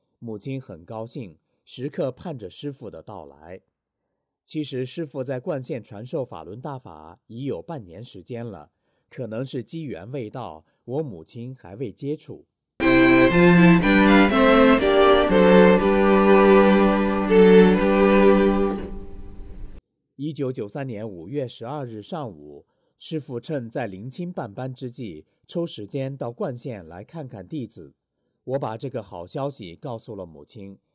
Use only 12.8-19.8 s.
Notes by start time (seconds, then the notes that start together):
12.80 C3 E4 C5 G5
13.30 F3 F4 A5
13.56 E4
13.81 G3 D4 B4 G5
14.07 F5
14.29 A3 C4 C5 E5
14.78 A#3 D4 G4 D5
15.29 F#3 A4 C5
15.78 G3 G4 B4
17.28 F#3 A4
17.73 G3 B4
17.79 G4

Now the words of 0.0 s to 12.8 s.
母亲很高兴，时刻盼着师傅的到来。其实师傅在冠县传授法轮大法已有半年时间了，可能是机缘未到，我母亲还未接触。